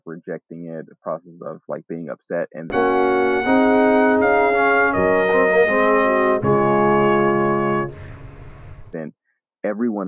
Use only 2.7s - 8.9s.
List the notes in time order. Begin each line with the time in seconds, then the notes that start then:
2.70 A#3 C#4 F#4 F#5
3.45 C4 D#4 G#4
4.19 C#4 F5
4.52 C#4
4.93 F#3 A#4 D#5
5.32 C4
5.48 A#3
5.66 G#3 C4 G#4
6.04 F#4
6.41 C#3 G#3 F4 C#5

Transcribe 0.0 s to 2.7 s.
rejecting it, the process of like being upset. And